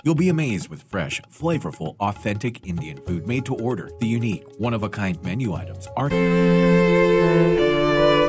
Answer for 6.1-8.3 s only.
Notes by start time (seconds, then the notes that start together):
6.10 F3 C4 A4 C5
6.87 F4
7.19 E3
7.57 D3 D5
7.95 B4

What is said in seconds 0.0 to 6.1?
You'll be amazed with fresh, flavorful, authentic Indian food made to order. The unique, one of a kind menu items are